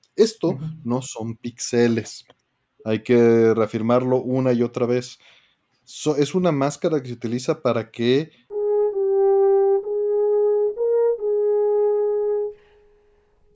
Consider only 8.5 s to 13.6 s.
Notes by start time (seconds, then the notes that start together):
8.50 G#4
8.92 G4
9.83 G#4
10.76 A#4
11.18 G#4